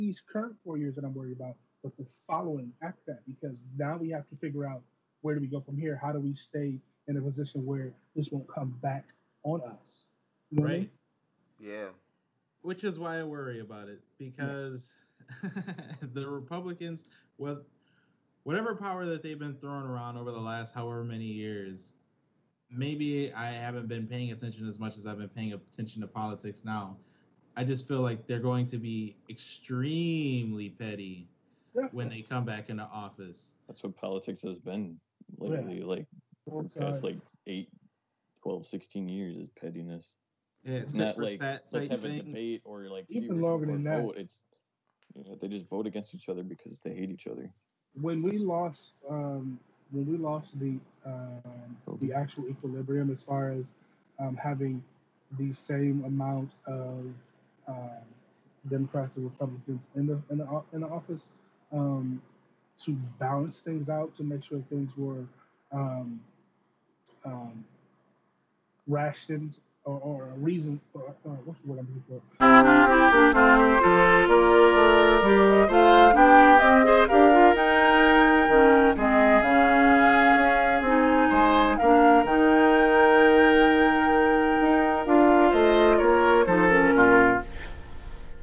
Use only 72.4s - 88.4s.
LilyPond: <<
  \new Staff \with { instrumentName = "flute" } { \time 4/4 \tempo 4 = 128 g'2 c''2 | d''2~ d''8 dis''8 f''4 | g''4 dis''4 f''4 g''4~ | g''2 dis''4 f''4~ |
f''2 gis''2 | f''4 g''2.~ | g''2. f''4 | dis''4 cis''4 c''8 ais'4. | }
  \new Staff \with { instrumentName = "oboe" } { \time 4/4 e'8 f'8 g'4 f'8 g'8 a'4 | ais'2. c''4 | g'4. c''8 ais'2~ | ais'2 gis'2~ |
gis'2. c''4 | ais'1~ | ais'1 | c''4 ais'4 a'4 f'4 | }
  \new Staff \with { instrumentName = "clarinet" } { \time 4/4 c'8 d'8 e'8 d'8 c'4 f'4~ | f'2 g'4 f'4 | d'4 c'8 gis'8 g'8 f'8 dis'4~ | dis'4 cis'4 c'4 cis'4~ |
cis'2 dis'2 | d'4 dis'2.~ | dis'2. f'4~ | f'2 dis'8 cis'4. | }
  \new Staff \with { instrumentName = "bassoon" } { \time 4/4 c4 c'8 ais8 a4 f4 | ais4 a4 g4 a4 | b4 c'4 d'4 dis'4~ | dis'4 dis4 gis4 cis4~ |
cis4 cis'4 c'4 gis4 | ais4 dis2.~ | dis2 dis'4 d'4 | a4 ais4 f4 ais,4 | }
>>